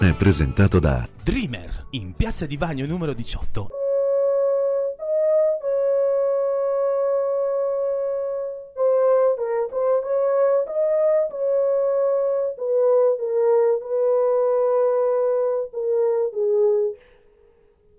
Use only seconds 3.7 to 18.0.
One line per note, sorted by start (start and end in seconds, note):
3.70 4.96 C#5
4.99 5.60 D#5
5.60 8.76 C#5
8.76 9.37 C5
9.37 9.69 A#4
9.71 10.02 C5
10.02 10.65 C#5
10.66 11.29 D#5
11.30 12.56 C#5
12.57 13.18 B4
13.18 13.81 A#4
13.81 15.70 B4
15.73 16.32 A#4
16.32 16.95 G#4